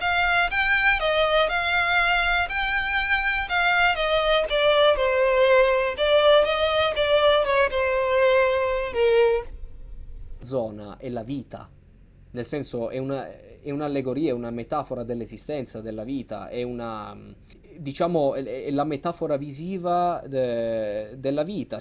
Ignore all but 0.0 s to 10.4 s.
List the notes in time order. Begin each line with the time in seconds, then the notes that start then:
0.00 F5
0.50 G5
0.99 D#5
1.49 F5
2.49 G5
3.49 F5
3.95 D#5
4.49 D5
4.96 C5
5.97 D5
6.44 D#5
6.95 D5
7.44 C#5
7.70 C5
8.93 A#4